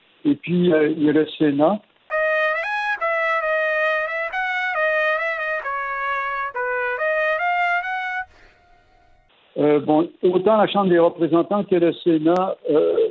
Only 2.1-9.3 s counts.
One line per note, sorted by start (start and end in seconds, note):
2.10 2.54 D#5
2.54 2.63 E5
2.63 2.96 G#5
3.00 3.41 E5
3.41 4.07 D#5
4.07 4.29 E5
4.32 4.74 F#5
4.74 5.18 D#5
5.18 5.38 E5
5.38 5.60 D#5
5.63 6.51 C#5
6.54 6.97 B4
6.97 7.38 D#5
7.38 7.82 F5
7.82 8.26 F#5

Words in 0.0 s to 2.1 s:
Et puis, euh, il y a le Sénat.